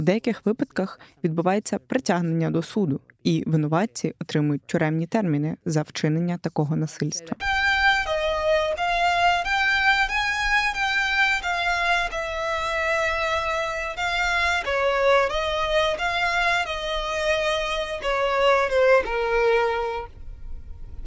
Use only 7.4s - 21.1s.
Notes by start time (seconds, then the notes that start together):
7.40 G5
8.06 D#5
8.77 F5
9.44 G5
10.08 G#5
10.74 G5
11.42 F5
12.11 E5
13.96 F5
14.65 C#5
15.29 D#5
15.98 F5
16.65 D#5
18.02 C#5
18.69 C5
19.05 A#4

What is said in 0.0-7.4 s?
деяких випадках відбувається притягнення до суду, і винуватці отримують тюремні терміни за вчинення такого насильства.